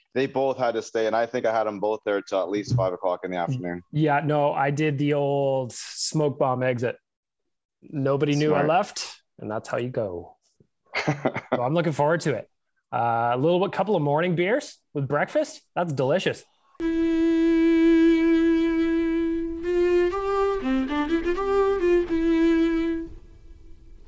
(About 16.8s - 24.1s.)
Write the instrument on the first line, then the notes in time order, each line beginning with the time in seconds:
viola
16.80 E4
19.63 F4
20.11 G4
20.62 C4
20.88 D4
21.09 E4
21.24 F4
21.35 G4
21.80 F4
22.09 E4